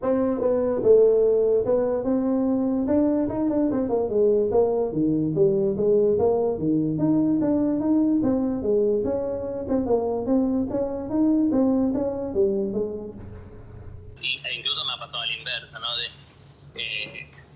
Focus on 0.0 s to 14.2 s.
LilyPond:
\new Staff \with { instrumentName = "tuba" } { \time 4/4 \tempo 4 = 146 c'4 b4 a2 | b4 c'2 d'4 | dis'8 d'8 c'8 ais8 gis4 ais4 | dis4 g4 gis4 ais4 |
dis4 dis'4 d'4 dis'4 | c'4 gis4 cis'4. c'8 | ais4 c'4 cis'4 dis'4 | c'4 cis'4 g4 gis4 | }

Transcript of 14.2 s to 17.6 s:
e incluso me ha pasado a la inversa, ¿no? De, eh,